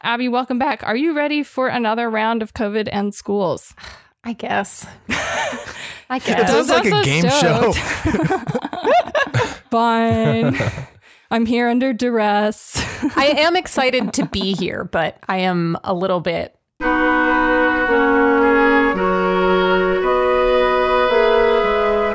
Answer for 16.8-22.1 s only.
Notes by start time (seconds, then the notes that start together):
16.80 B3 D#4 F#4 B4
17.86 A#3 C#4 C#5
18.41 G#4
18.93 F#3 F#4 A#4
20.00 B3 B4 D#5
21.08 A#3 G#4 E5
21.62 G#3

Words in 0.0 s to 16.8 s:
Abby, welcome back. Are you ready for another round of COVID and schools? I guess. I guess. It sounds like a so game show. Fine. I'm here under duress. I am excited to be here, but I am a little bit